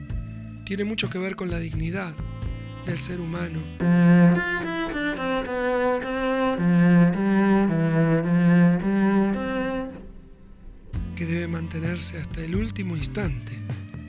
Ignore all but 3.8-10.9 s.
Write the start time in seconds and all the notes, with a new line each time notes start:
3.80 F3
4.35 F4
4.63 E4
4.92 D4
5.17 C4
5.46 B3
6.03 C4
6.58 F3
7.14 G3
7.68 E3
8.23 F3
8.82 G3
9.34 C4